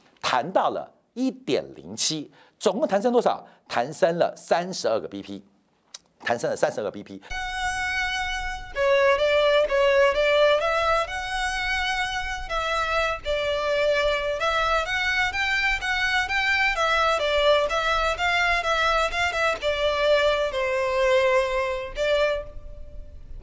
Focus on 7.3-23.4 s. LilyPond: \new Staff \with { instrumentName = "violin" } { \time 4/4 \tempo 4 = 127 fis''2. cis''4 | d''4 cis''4 d''4 e''4 | fis''2. e''4~ | e''8 d''2~ d''8 e''4 |
fis''4 g''4 fis''4 g''4 | e''4 d''4 e''4 f''4 | e''4 f''8 e''8 d''2 | c''2. d''4 | }